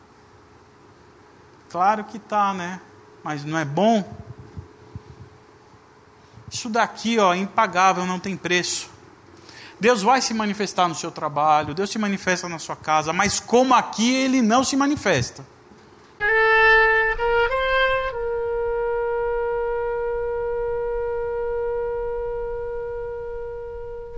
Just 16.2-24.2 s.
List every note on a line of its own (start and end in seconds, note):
16.20 17.15 A4
17.18 17.49 A#4
17.49 18.12 C5
18.12 24.17 A#4